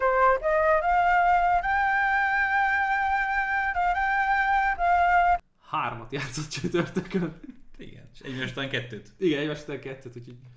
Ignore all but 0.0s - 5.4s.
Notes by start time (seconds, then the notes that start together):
0.00 C5
0.41 D#5
0.81 F5
1.62 G5
3.74 F5
3.94 G5
4.77 F5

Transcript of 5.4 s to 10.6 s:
hármat játszott csütörtökön. Igen, és egymás után kettőt. Igen, egymás után kettőt, úgyhogy